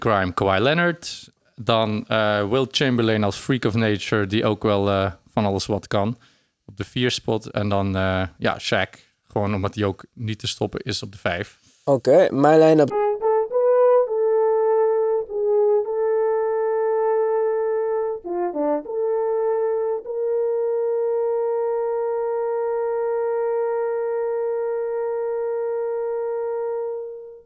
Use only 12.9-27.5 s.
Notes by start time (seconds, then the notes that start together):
12.90 G#4
13.20 A4
13.50 B4
14.07 A4
15.28 G#4
15.85 A4
18.24 F4
18.53 D4
18.85 A4
20.04 A#4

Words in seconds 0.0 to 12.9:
crime Kawhi Leonard. Dan eh, Will Chamberlain als freak of nature, die ook wel eh, van alles wat kan. Op de vier spot. En dan eh, ja, Shaq, gewoon omdat hij ook niet te stoppen is op de vijf. Oké, mijn line-up